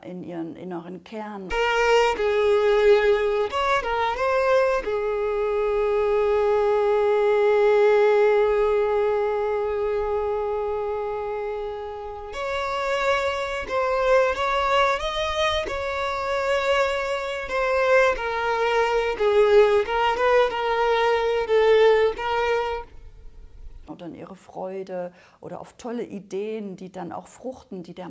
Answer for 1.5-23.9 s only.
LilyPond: \new Staff \with { instrumentName = "violin" } { \time 4/4 \tempo 4 = 90 ais'4 gis'2 cis''8 ais'8 | c''4 gis'2.~ | gis'1~ | gis'1~ |
gis'16 cis''2 c''4 cis''8.~ | cis''16 dis''4 cis''2~ cis''8. | c''4 ais'4. gis'4 ais'8 | b'8 ais'4. a'4 ais'4 | }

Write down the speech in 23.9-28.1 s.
oder in ihre Freude oder auf tolle Ideen, die dann auch fruchten, die der